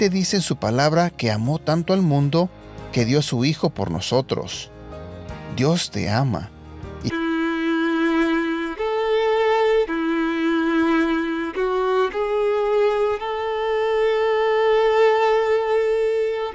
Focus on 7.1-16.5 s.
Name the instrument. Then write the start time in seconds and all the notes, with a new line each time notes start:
violin
7.10 E4
8.77 A4
9.87 E4
11.55 F#4
12.12 G#4
13.19 A4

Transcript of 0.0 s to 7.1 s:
te dice en su palabra que amó tanto al mundo que dio a su Hijo por nosotros. Dios te ama, y